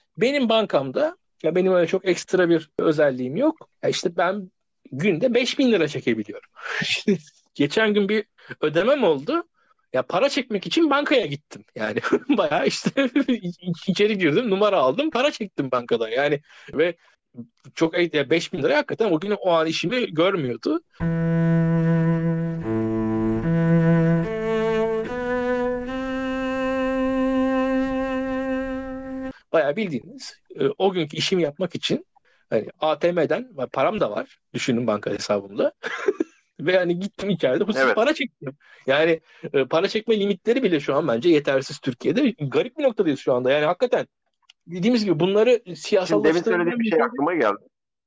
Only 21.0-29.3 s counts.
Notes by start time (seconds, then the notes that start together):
21.00 E3
22.62 A2
23.42 E3
24.23 A3
25.07 B3
25.87 C4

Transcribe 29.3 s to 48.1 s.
Bayağı bildiğiniz e, o günkü işimi yapmak için hani ATM'den param da var. Düşünün banka hesabımda. Ve hani gittim içeride husus Evet. para çektim. Yani e, para çekme limitleri bile şu an bence yetersiz Türkiye'de. Garip bir noktadayız şu anda. Yani hakikaten dediğimiz gibi bunları Şimdi siyasallaştırmadan söylediğim bir şey aklıma geldi.